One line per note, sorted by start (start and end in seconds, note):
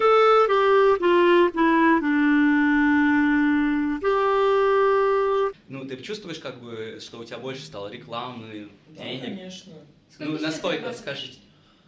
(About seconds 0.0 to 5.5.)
0.00 0.48 A4
0.48 0.98 G4
1.00 1.50 F4
1.54 2.00 E4
2.00 4.00 D4
4.01 5.51 G4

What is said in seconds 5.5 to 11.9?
ну, ты чувствуешь, как бы, что у тебя больше стало рекламы, Да, денег? конечно. Ну, Сколько насколько, скажите?